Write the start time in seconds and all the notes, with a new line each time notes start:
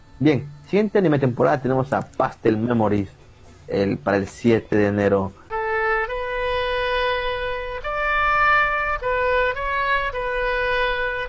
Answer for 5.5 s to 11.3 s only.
5.50 A4
6.08 B4
7.83 D5
9.01 B4
9.54 C#5
10.13 B4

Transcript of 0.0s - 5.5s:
Bien, siguiente anime temporada tenemos a Pastel Memories el, para el 7 de enero.